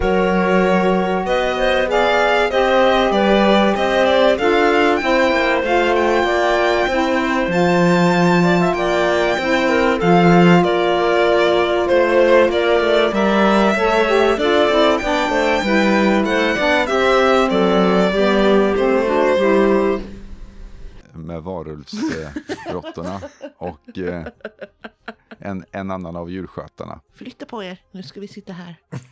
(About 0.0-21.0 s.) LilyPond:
<<
  \new Staff \with { instrumentName = "violin" } { \time 4/4 \tempo 4 = 96 cis''2 dis''4 f''4 | dis''4 d''4 dis''8 d''8 f''4 | g''4 f''8 g''2~ g''8 | a''2 g''2 |
f''4 d''2 c''4 | d''4 e''2 d''4 | g''2 fis''4 e''4 | d''2 c''2 | }
  \new Staff \with { instrumentName = "clarinet" } { \time 4/4 ais'2 b'8 c''8 d''4 | c''4 b'4 c''4 a'4 | c''2 d''4 c''4~ | c''4. d''16 e''16 d''4 c''8 ais'8 |
a'4 ais'2 c''4 | ais'4 d''4 cis''4 a'4 | d''8 c''8 b'4 c''8 d''8 g'4 | a'4 g'4. fis'8 g'4 | }
  \new Staff \with { instrumentName = "saxophone" } { \time 4/4 fis'2. gis'4 | g'2. f'4 | e'4 f'2 e'4 | f'2. e'4 |
f'1~ | f'4 ais'4 a'8 g'8 f'8 e'8 | d'4 e'4. d'8 c'4~ | c'4 b4 c'8 d'8 e'4 | }
  \new Staff \with { instrumentName = "cello" } { \time 4/4 fis2 b2 | c'4 g4 c'4 d'4 | c'8 ais8 a4 ais4 c'4 | f2 ais4 c'4 |
f4 ais2 a4 | ais8 a8 g4 a4 d'8 c'8 | b8 a8 g4 a8 b8 c'4 | fis4 g4 a4 g4 | }
>>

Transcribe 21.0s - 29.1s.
med varulvsråttorna och äh, en, en annan av djurskötarna. Flytta på er, nu ska vi sitta här.